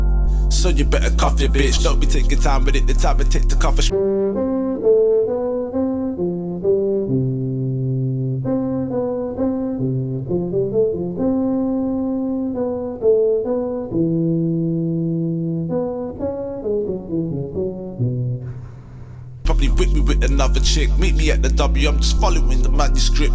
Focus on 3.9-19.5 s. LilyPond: \new Staff \with { instrumentName = "tuba" } { \time 4/4 \tempo 4 = 132 g4 c'4 a4 b4 | c'4 f4 g4 c4~ | c2 c'4 b4 | c'4 c4 f8 g8 a8 f8 |
c'2. b4 | a4 b4 e2~ | e2 b4 cis'4 | gis8 fis8 e8 cis8 fis4 b,4 | }